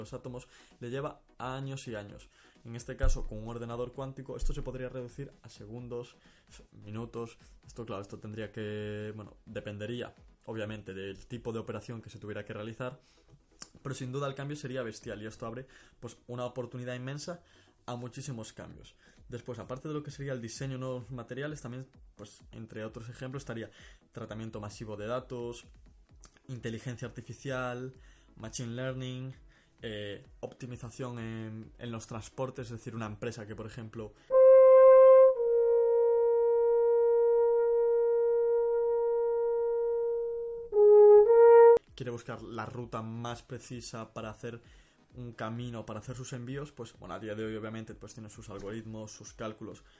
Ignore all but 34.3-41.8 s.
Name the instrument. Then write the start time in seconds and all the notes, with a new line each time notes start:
horn
34.30 C5
35.36 A#4
40.72 G#4
41.25 A#4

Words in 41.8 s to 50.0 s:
quiere buscar la ruta más precisa para hacer un camino, para hacer sus envíos, pues, bueno, a día de hoy, obviamente, pues tiene sus algoritmos, sus cálculos